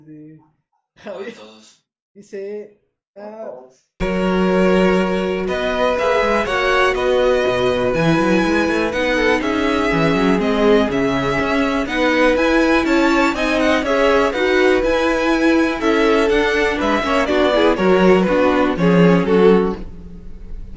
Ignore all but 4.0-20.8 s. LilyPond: <<
  \new Staff \with { instrumentName = "violin" } { \time 4/4 \tempo 4 = 122 cis''2. dis''4 | e''4 fis''4 dis''2 | gis''2 fis''4 e''4~ | e''4 dis''4 e''2 |
fis''4 gis''4 a''4 gis''8 fis''8 | e''4 fis''4 gis''2 | e''4 fis''4 e''4 d''4 | cis''4 b'4 cis''4 a'4 | }
  \new Staff \with { instrumentName = "violin" } { \time 4/4 ais'2. b'4~ | b'4 cis''4 b'2~ | b'2~ b'8 a'8 gis'4~ | gis'1 |
b'2 cis''4 dis''4 | cis''4 b'2. | a'2 b'8 cis''8 fis'8 gis'8 | ais'4 fis'4 gis'4 fis'4 | }
  \new Staff \with { instrumentName = "viola" } { \time 4/4 fis'1 | gis'4 fis'2. | e'2 dis'2 | cis'4 c'4 cis'2 |
dis'4 e'2 dis'4 | gis'4 fis'4 e'2~ | e'4 d'4. cis'8 d'8 e'8 | fis'4 d'4 cis'2 | }
  \new Staff \with { instrumentName = "cello" } { \time 4/4 fis2. b4 | ais8 gis8 ais4 b4 b,4 | e8 fis8 gis8 a8 b4 cis'4 | e8 fis8 gis4 cis4 cis'4 |
b4 e'4 cis'4 c'4 | cis'4 dis'4 e'2 | cis'4 d'4 gis8 ais8 b4 | fis4 b4 f4 fis4 | }
>>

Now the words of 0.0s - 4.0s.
de Dice, ah,